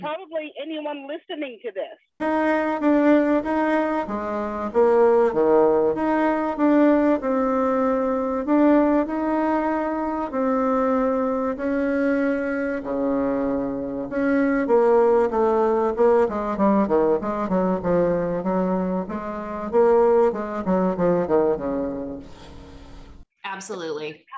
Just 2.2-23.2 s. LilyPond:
\new Staff \with { instrumentName = "bassoon" } { \time 4/4 \tempo 4 = 96 dis'4 d'4 dis'4 gis4 | ais4 dis4 dis'4 d'4 | c'2 d'4 dis'4~ | dis'4 c'2 cis'4~ |
cis'4 cis2 cis'4 | ais4 a4 ais8 gis8 g8 dis8 | gis8 fis8 f4 fis4 gis4 | ais4 gis8 fis8 f8 dis8 cis4 | }